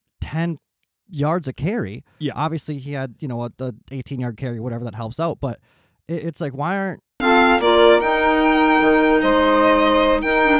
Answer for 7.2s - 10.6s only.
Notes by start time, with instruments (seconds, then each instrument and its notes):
7.20 clarinet C4, bassoon F4, saxophone A4, violin F5
7.59 bassoon A#3, clarinet F4, saxophone A#4, violin D5
8.00 bassoon D#4, clarinet D#4, violin G5
8.81 bassoon D#3
9.21 bassoon G#3, saxophone C5, violin D#5
10.21 bassoon D#4, saxophone A#4, violin G5
10.43 clarinet D4